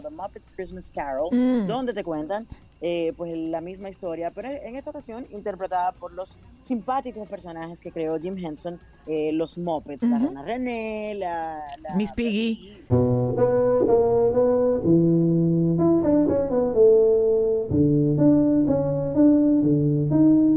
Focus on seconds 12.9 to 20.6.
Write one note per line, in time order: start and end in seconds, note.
12.90 13.35 B2
13.37 13.85 B3
13.87 14.32 A#3
14.32 14.80 B3
14.84 15.78 E3
15.78 16.02 E4
16.03 16.27 D4
16.28 16.50 C#4
16.50 16.74 B3
16.74 17.70 A3
17.70 18.17 D3
18.17 18.65 D4
18.67 19.14 C#4
19.14 19.62 D4
19.62 20.10 D3
20.10 20.57 D#4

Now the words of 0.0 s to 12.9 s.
The Muppets Christmas Carol, Mm. donde te cuentan eh, pues la misma historia, pero en esta ocasión interpretada por los simpáticos personajes que creó Jim Henson, eh, los Muppets, la. Rana René, la, la- Miss Piggy.